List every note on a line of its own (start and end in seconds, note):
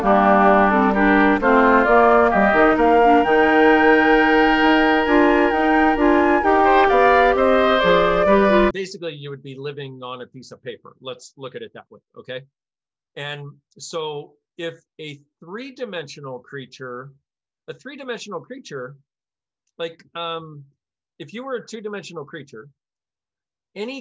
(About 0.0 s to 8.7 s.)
0.00 1.39 G3
0.00 0.69 A#3
0.00 0.93 D4
0.00 0.70 G4
0.70 0.93 C4
0.70 0.93 A4
0.93 1.41 D4
0.93 1.39 G4
0.93 1.38 A#4
1.40 1.86 A3
1.40 1.86 C4
1.40 2.30 F4
1.40 1.84 C5
1.84 2.32 A#3
1.84 2.53 A#3
1.84 2.30 D5
2.30 2.52 G3
2.30 2.75 G4
2.30 2.76 D#5
2.52 2.75 D#3
2.52 2.99 D#4
2.76 3.22 A#3
2.76 6.64 A#4
2.76 3.24 F5
3.04 3.24 D4
3.24 4.61 D#3
3.24 5.06 D#4
3.24 5.05 G5
4.61 5.06 D#4
5.05 5.51 D4
5.05 5.52 F4
5.05 5.50 G#5
5.51 5.96 D#4
5.51 5.96 G5
5.96 6.42 D4
5.96 6.42 F4
5.96 6.43 G#5
6.42 6.89 D#4
6.42 7.79 G4
6.42 6.89 G5
6.64 6.86 C5
6.88 7.34 B3
6.88 7.34 D5
6.88 7.34 F5
7.34 7.80 C4
7.34 8.26 C5
7.34 7.79 D#5
7.79 8.25 F3
7.79 8.26 G#4
7.79 8.70 D5
8.25 8.71 G3
8.25 8.49 G4
8.25 8.71 B4
8.49 8.71 F4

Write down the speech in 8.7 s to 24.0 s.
basically you would be living on a piece of paper. Let's look at it that way okay? And so if a three-dimensional creature a three-dimensional creature like um if you were a two-dimensional creature any